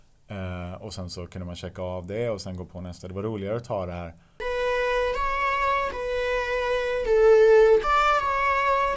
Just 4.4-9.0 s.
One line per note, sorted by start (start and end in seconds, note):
4.40 5.15 B4
5.15 5.91 C#5
5.92 7.05 B4
7.05 7.81 A4
7.83 8.19 D5
8.19 8.95 C#5